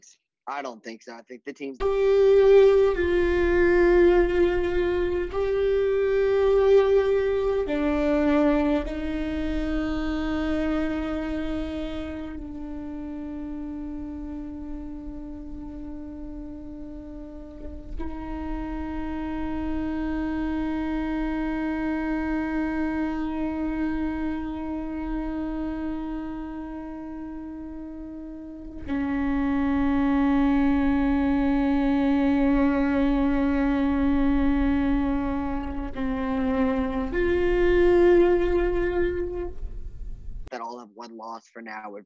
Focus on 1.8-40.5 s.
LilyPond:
\new Staff \with { instrumentName = "viola" } { \time 4/4 \tempo 4 = 51 g'4 f'2 g'4~ | g'4 d'4 dis'2~ | dis'4 d'2.~ | d'4.~ d'16 dis'2~ dis'16~ |
dis'1~ | dis'2. cis'4~ | cis'1~ | cis'4 c'4 f'2 | }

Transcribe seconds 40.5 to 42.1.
that all have one loss for now would